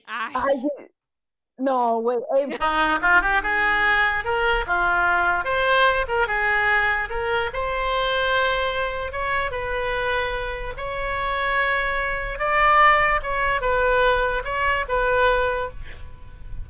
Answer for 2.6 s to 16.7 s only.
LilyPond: \new Staff \with { instrumentName = "oboe" } { \time 4/4 \tempo 4 = 147 dis'4 f'8 g'8 gis'2 | ais'4 f'2 c''4~ | c''8 ais'8 gis'2 ais'4 | c''1 |
cis''4 b'2. | cis''1 | d''2 cis''4 b'4~ | b'4 cis''4 b'2 | }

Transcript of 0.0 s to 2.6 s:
Ay, Ay, no, güey,